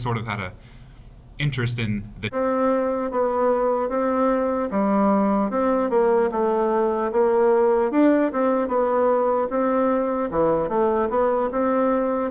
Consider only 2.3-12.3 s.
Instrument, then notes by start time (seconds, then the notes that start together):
bassoon
2.32 C4
3.11 B3
3.89 C4
4.70 G3
5.50 C4
5.90 A#3
6.31 A3
7.12 A#3
7.91 D4
8.32 C4
8.68 B3
9.50 C4
10.30 E3
10.69 A3
11.09 B3
11.51 C4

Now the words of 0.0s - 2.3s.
sort of had a interest in the